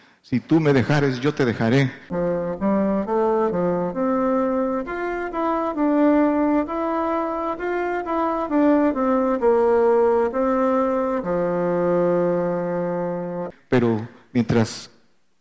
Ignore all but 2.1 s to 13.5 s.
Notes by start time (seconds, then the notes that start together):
2.10 F3
2.60 G3
3.05 A3
3.50 F3
3.93 C4
4.85 F4
5.31 E4
5.74 D4
6.66 E4
7.58 F4
8.05 E4
8.49 D4
8.93 C4
9.40 A#3
10.31 C4
11.22 F3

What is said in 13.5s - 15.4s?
pero mientras